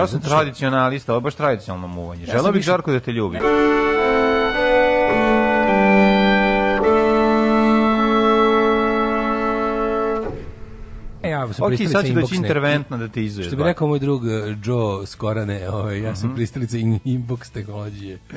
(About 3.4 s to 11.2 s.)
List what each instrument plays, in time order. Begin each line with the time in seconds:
3.40 double bass D4, trombone F#4, clarinet A4, oboe F#5
3.96 double bass C4, trombone E4
4.52 double bass B3, trombone D4, clarinet B4
5.10 double bass A3
5.65 double bass G3, oboe G5
6.80 double bass A3, clarinet A4, oboe E5
7.95 trombone C#4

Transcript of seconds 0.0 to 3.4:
Ja sam što- tradicionalista, ovo baš tradicionalno muvanje. Ja Želeo sam bih više- žarko da te ljubim.